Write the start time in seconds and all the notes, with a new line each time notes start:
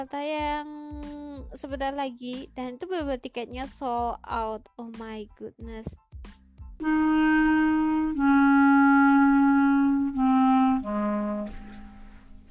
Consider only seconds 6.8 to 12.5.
6.80 D#4
8.14 C#4
10.13 C4
10.80 G#3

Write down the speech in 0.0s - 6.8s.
tayang sebentar lagi. Dan itu beberapa tiketnya sold out. Oh my goodness.